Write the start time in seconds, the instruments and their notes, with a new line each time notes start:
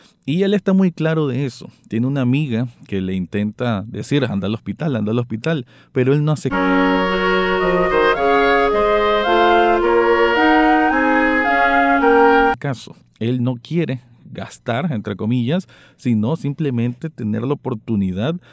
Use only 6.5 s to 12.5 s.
6.50 bassoon F#3, clarinet C#4, oboe A#4, flute C#5
7.08 clarinet F#4
7.59 bassoon F3, flute D#5
7.90 bassoon D#3, oboe C5
8.14 bassoon C#3, clarinet G#4, oboe C#5, flute F5
8.70 bassoon G#3, oboe C5, flute D#5
9.23 bassoon A3, clarinet F4, flute F5
9.81 bassoon A#3, oboe A#4, flute C#5
10.35 bassoon D#4, clarinet D#4, flute F#5
10.89 bassoon C4, oboe G#4, flute G#5
11.43 clarinet C#4, bassoon C#4, flute F5
12.00 bassoon A#3, oboe A#4, flute G5